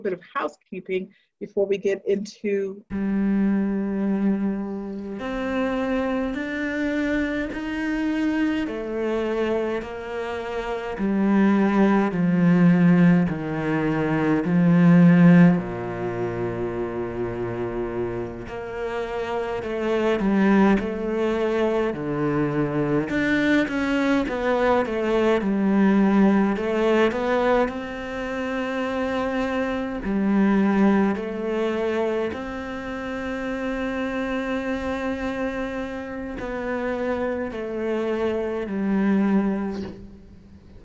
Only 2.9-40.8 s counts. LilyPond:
\new Staff \with { instrumentName = "cello" } { \time 4/4 \tempo 4 = 52 g2 c'4 d'4 | dis'4 a4 ais4 g4 | f4 dis4 f4 ais,4~ | ais,4. ais4 a8 g8 a8~ |
a8 d4 d'8 cis'8 b8 a8 g8~ | g8 a8 b8 c'2 g8~ | g8 a4 c'2~ c'8~ | c'4 b4 a4 g4 | }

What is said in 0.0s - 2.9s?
bit of housekeeping before we get into